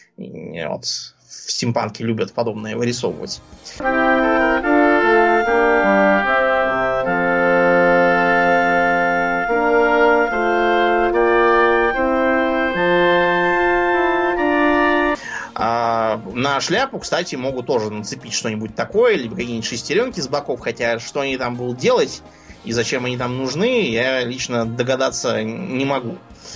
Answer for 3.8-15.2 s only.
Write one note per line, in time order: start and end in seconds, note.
3.80 4.61 C4
3.80 4.61 E4
3.80 4.21 G4
3.80 4.62 G5
4.21 4.39 A4
4.39 4.59 A#4
4.61 5.02 D4
4.61 5.42 F4
4.61 5.44 A4
4.61 6.24 F5
5.02 5.43 A3
5.44 5.82 A#3
5.44 6.22 D4
5.44 7.04 G4
5.82 6.23 G3
6.22 9.46 C4
6.22 6.64 C4
6.22 7.05 E5
6.66 7.06 C3
7.04 9.47 F3
7.04 9.47 A4
7.04 11.10 F5
9.47 10.28 A#3
9.47 10.31 D4
9.47 10.30 A#4
10.30 11.11 A3
10.30 11.93 F4
10.30 11.12 C5
11.11 11.92 A#3
11.11 11.93 D5
11.11 12.75 G5
11.93 12.74 C4
11.93 12.72 E4
11.93 14.37 C5
12.72 13.54 F3
12.72 15.15 F4
12.72 14.36 A5
13.54 13.92 F4
13.92 14.33 E4
14.36 15.15 D4
14.36 15.15 D5
14.36 15.15 A#5